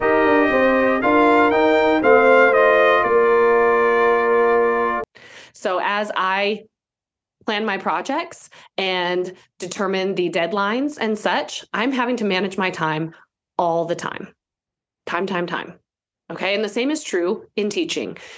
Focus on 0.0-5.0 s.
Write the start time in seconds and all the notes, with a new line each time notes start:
0.00 D#4 G4 A#4 D#5
0.25 D4
0.50 C4 C5
1.01 D4 F4 A#4 F5
1.50 D#4 G5
2.00 A3 C4 C5 F5
2.52 F4 D#5
3.02 A#3 A#4 D5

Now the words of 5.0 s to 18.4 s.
So, as I plan my projects and determine the deadlines and such, I'm having to manage my time all the time. Time, time, time. Okay. And the same is true in teaching.